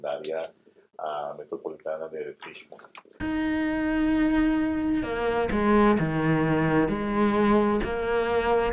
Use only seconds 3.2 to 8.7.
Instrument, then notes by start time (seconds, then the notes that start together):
cello
3.20 D#4
5.03 A#3
5.51 G#3
5.99 D#3
6.88 G#3
7.83 A#3